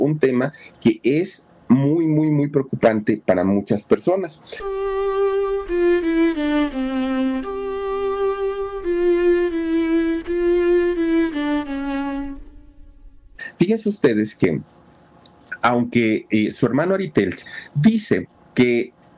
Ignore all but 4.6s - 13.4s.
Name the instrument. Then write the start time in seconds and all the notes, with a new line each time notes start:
viola
4.60 G4
5.68 F4
6.02 E4
6.35 D4
6.72 C4
7.43 G4
8.84 F4
9.51 E4
10.26 F4
10.96 E4
11.32 D4
11.65 C#4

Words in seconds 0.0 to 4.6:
Un tema que es muy, muy, muy preocupante para muchas personas.